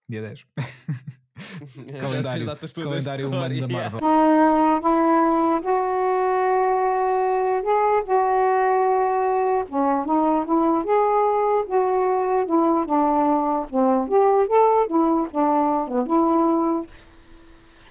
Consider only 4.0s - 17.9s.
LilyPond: \new Staff \with { instrumentName = "saxophone" } { \time 4/4 \tempo 4 = 149 dis'2 e'2 | fis'1~ | fis'4 gis'4 fis'2~ | fis'2 cis'4 dis'4 |
e'4 gis'2 fis'4~ | fis'4 e'4 d'2 | c'4 g'4 a'4 e'4 | d'4. b8 e'2 | }